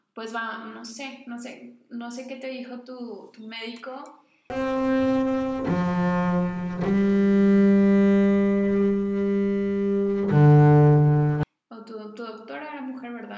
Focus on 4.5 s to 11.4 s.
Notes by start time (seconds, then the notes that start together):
4.50 C4
5.67 F3
6.84 G3
10.31 D3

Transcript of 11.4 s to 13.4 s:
o tu, tu doctora, era mujer, ¿verdad?